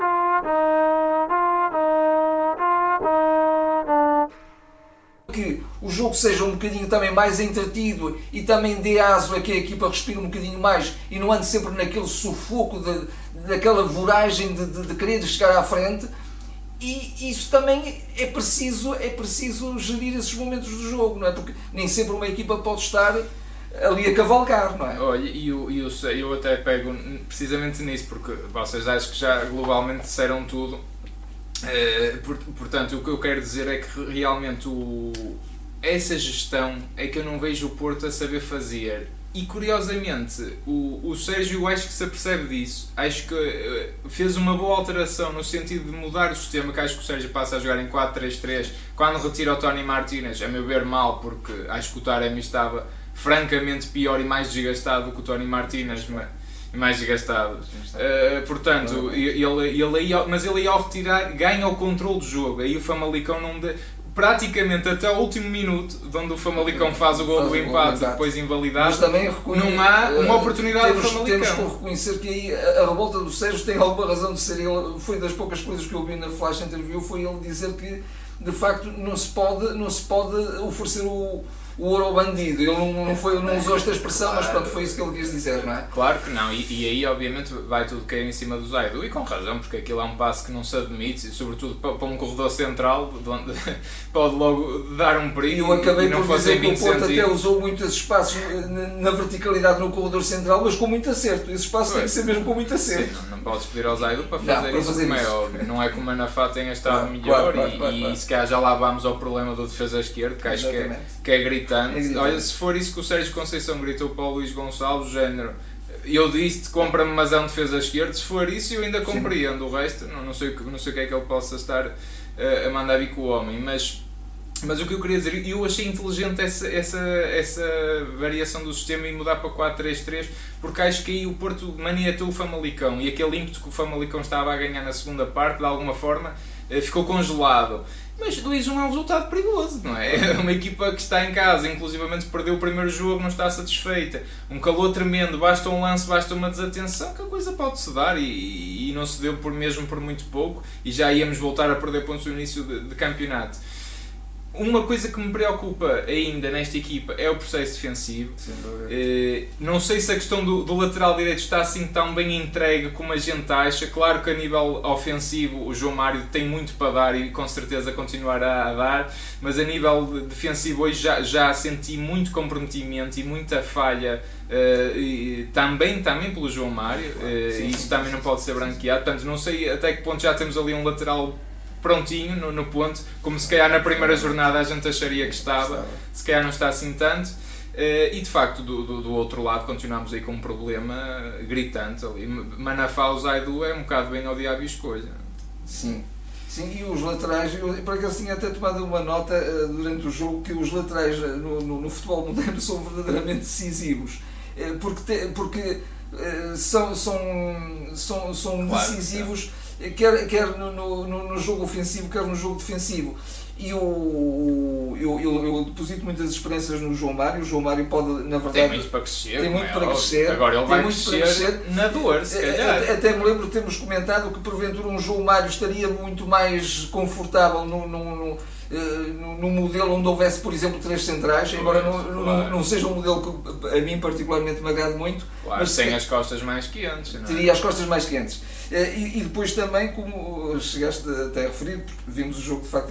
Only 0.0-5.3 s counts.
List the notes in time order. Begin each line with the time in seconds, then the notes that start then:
0.00 F4
0.43 D#4
1.29 F4
1.71 D#4
2.57 F4
3.03 D#4
3.86 D4